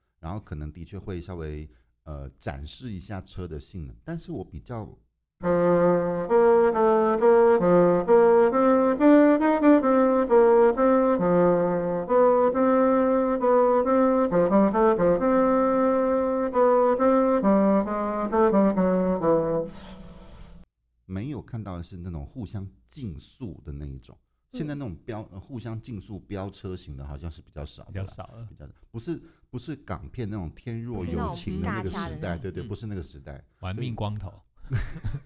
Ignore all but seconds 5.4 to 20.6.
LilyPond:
\new Staff \with { instrumentName = "bassoon" } { \time 4/4 \tempo 4 = 135 f2 ais4 a4 | ais4 f4 ais4 c'4 | d'4 dis'8 d'8 c'4 ais4 | c'4 f2 b4 |
c'2 b4 c'4 | f8 g8 a8 f8 c'2~ | c'4 b4 c'4 g4 | gis4 a8 g8 fis4 e4 | }